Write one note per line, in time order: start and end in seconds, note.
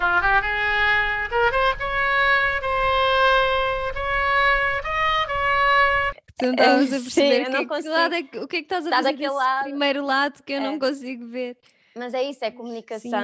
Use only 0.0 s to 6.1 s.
0.00 0.21 F4
0.21 0.41 G4
0.41 1.29 G#4
1.31 1.51 A#4
1.51 1.73 C5
1.79 2.61 C#5
2.61 3.93 C5
3.94 4.82 C#5
4.83 5.27 D#5
5.27 6.13 C#5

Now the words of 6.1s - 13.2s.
tu não estavas a perceber Sim, que, que lado é, o que é que estás a fazer desse lado. primeiro lado que eu é. não consigo ver. Mas é isso, é comunicação.